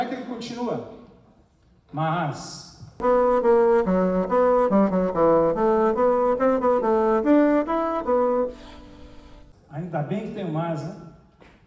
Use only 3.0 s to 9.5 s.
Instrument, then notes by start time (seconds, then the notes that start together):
bassoon
3.00 B3
3.42 A#3
3.85 F#3
4.28 B3
4.69 G3
4.90 F#3
5.13 E3
5.54 A3
5.94 B3
6.39 C4
6.60 B3
6.80 A3
7.23 D4
7.66 E4
8.04 B3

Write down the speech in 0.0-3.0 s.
é que ele continua? Mas,